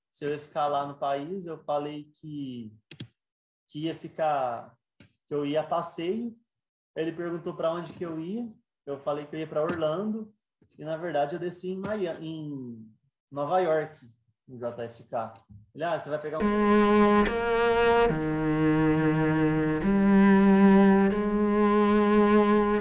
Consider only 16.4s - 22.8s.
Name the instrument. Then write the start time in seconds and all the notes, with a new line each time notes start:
cello
16.40 G#3
17.27 A#3
18.09 D#3
19.83 G3
21.11 G#3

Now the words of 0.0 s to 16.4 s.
se eu ia ficar lá no país, eu falei que, que ia ficar, que eu ia passeio. Ele perguntou para onde que eu ia, eu falei que eu ia para Orlando, e na verdade eu desci em, Miami, em Nova York, no JFK. Ele, ah, você vai pegar